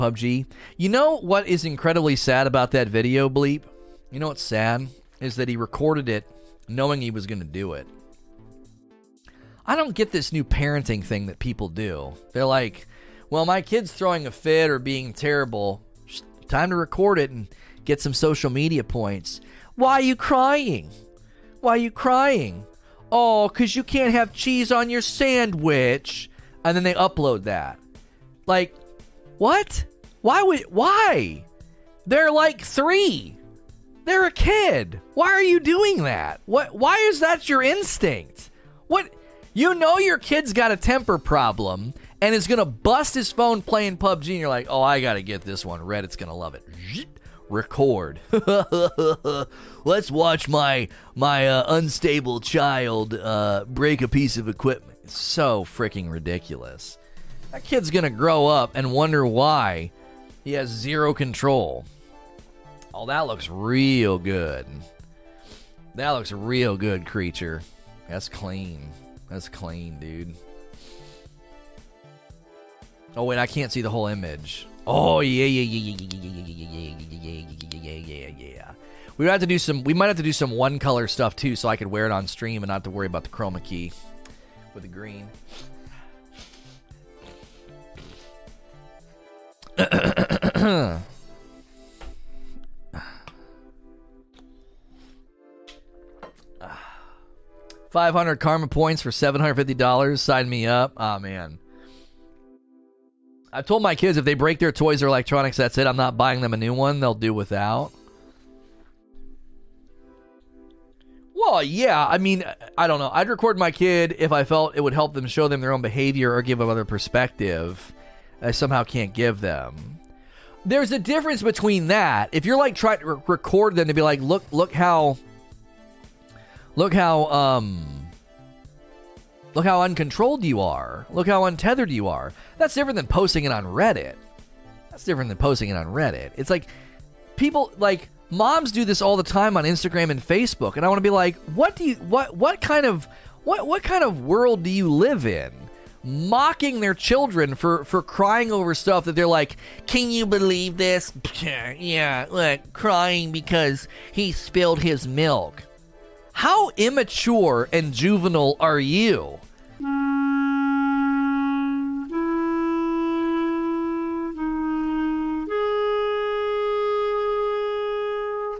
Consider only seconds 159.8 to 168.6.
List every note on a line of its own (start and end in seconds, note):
159.80 162.06 C#4
162.09 164.33 E4
164.33 165.47 D#4
165.47 168.58 G#4